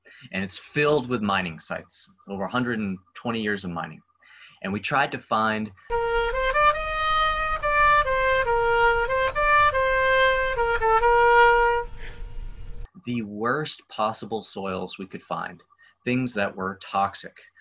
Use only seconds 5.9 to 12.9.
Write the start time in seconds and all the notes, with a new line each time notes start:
5.90 A#4
6.33 C5
6.53 D5
6.73 D#5
7.62 D5
8.05 C5
8.45 A#4
9.08 C5
9.35 D5
9.72 C5
10.56 A#4
10.80 A4
11.00 A#4